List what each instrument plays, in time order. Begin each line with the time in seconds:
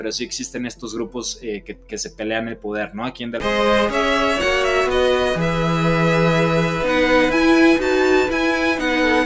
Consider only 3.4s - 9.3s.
3.40 cello G#3, viola G#4, violin C5 D#5
3.89 cello C#4, violin C#5 E5
4.39 cello A#3, viola F#4, violin F#5
4.64 violin E5
4.84 cello B3, violin B4
4.91 violin D#5
5.35 cello E3, viola G#4, violin E5
6.82 cello B3, viola D#4, violin F#5
7.28 cello E4, viola E4, violin G#5
7.78 cello D#4, viola F#4, violin A5
8.29 viola E4, cello E4, violin G#5
8.77 cello B3, viola D#4, violin F#5
9.01 violin A4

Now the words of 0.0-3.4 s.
pero sí existen estos grupos eh, que, que se pelean el poder, ¿no? Aquí en The